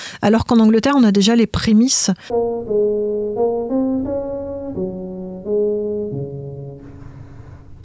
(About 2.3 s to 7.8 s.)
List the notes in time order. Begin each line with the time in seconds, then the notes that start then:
2.30 A#3
2.67 G#3
3.36 A#3
3.69 C4
4.04 C#4
4.75 F#3
5.45 G#3
6.11 C#3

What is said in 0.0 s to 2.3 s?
Alors qu'en Angleterre, on a déjà les prémices